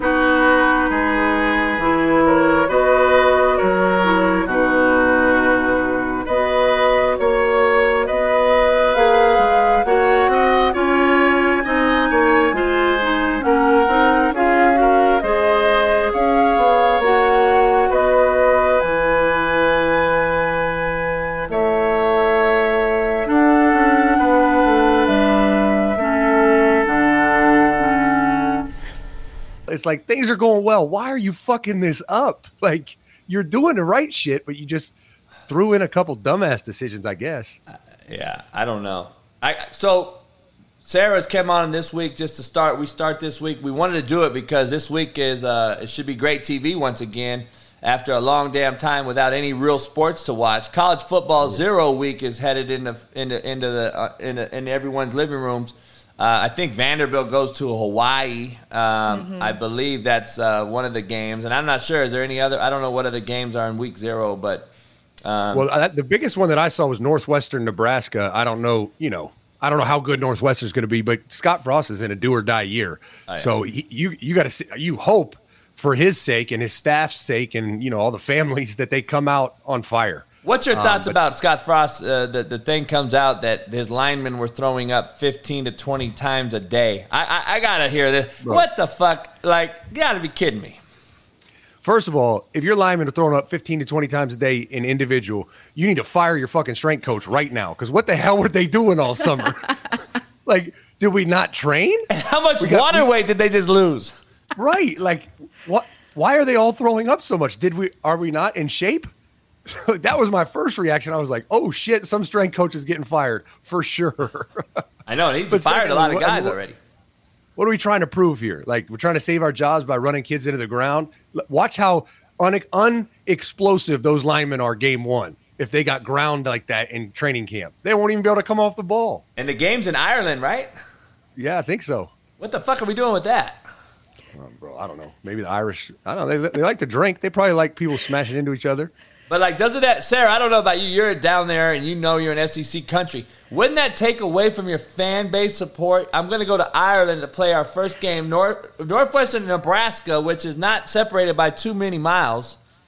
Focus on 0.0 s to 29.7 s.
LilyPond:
<<
  \new Staff \with { instrumentName = "flute" } { \time 4/4 \tempo 4 = 67 b'2~ b'8 cis''8 dis''4 | cis''4 b'2 dis''4 | cis''4 dis''4 f''4 fis''4 | gis''2. fis''4 |
f''4 dis''4 f''4 fis''4 | dis''4 gis''2. | e''2 fis''2 | e''2 fis''2 | }
  \new Staff \with { instrumentName = "oboe" } { \time 4/4 fis'4 gis'4. ais'8 b'4 | ais'4 fis'2 b'4 | cis''4 b'2 cis''8 dis''8 | cis''4 dis''8 cis''8 c''4 ais'4 |
gis'8 ais'8 c''4 cis''2 | b'1 | cis''2 a'4 b'4~ | b'4 a'2. | }
  \new Staff \with { instrumentName = "clarinet" } { \time 4/4 dis'2 e'4 fis'4~ | fis'8 e'8 dis'2 fis'4~ | fis'2 gis'4 fis'4 | f'4 dis'4 f'8 dis'8 cis'8 dis'8 |
f'8 fis'8 gis'2 fis'4~ | fis'4 e'2.~ | e'2 d'2~ | d'4 cis'4 d'4 cis'4 | }
  \new Staff \with { instrumentName = "bassoon" } { \time 4/4 b4 gis4 e4 b4 | fis4 b,2 b4 | ais4 b4 ais8 gis8 ais8 c'8 | cis'4 c'8 ais8 gis4 ais8 c'8 |
cis'4 gis4 cis'8 b8 ais4 | b4 e2. | a2 d'8 cis'8 b8 a8 | g4 a4 d2 | }
>>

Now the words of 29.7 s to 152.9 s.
It's like things are going well. Why are you fucking this up? Like you're doing the right shit, but you just threw in a couple dumbass decisions, I guess. Yeah, I don't know. I so Sarah's came on this week just to start. We start this week. We wanted to do it because this week is uh, it should be great TV once again after a long damn time without any real sports to watch. College football zero week is headed into into into the uh, into, into everyone's living rooms. Uh, I think Vanderbilt goes to Hawaii. Um, I believe that's uh, one of the games, and I'm not sure. Is there any other? I don't know what other games are in week zero, but well, uh, the biggest one that I saw was Northwestern Nebraska. I don't know, you know, I don't know how good Northwestern's going to be, but Scott Frost is in a do or die year. So he, you you got to you hope for his sake and his staff's sake and you know all the families that they come out on fire. What's your thoughts but- about Scott Frost? Uh, the, the thing comes out that his linemen were throwing up 15 to 20 times a day. I, I, I gotta hear this. What the fuck? Like, you gotta be kidding me. First of all, if your linemen are throwing up 15 to 20 times a day in individual, you need to fire your fucking strength coach right now. Because what the hell were they doing all summer? like, did we not train? How much got- water weight did they just lose? Right. Like, what? Why are they all throwing up so much? Did we? Are we not in shape? that was my first reaction. I was like, "Oh shit! Some strength coach is getting fired for sure." I know, he's But fired a lot of guys what- already. what are we trying to prove here? Like, we're trying to save our jobs by running kids into the ground. Watch how un- unexplosive those linemen are. Game one, if they got ground like that in training camp, they won't even be able to come off the ball. And the game's in Ireland, right? Yeah, I think so. What the fuck are we doing with that? Bro, I don't know. Maybe the Irish. I don't know. They, they like to drink. They probably like people smashing into each other. But like, doesn't that, Sarah? I don't know about you. You're down there, and you know you're an SEC country. Wouldn't that take away from your fan base support? I'm going to go to Ireland to play our first game, North Northwestern Nebraska, which is not separated by too many miles,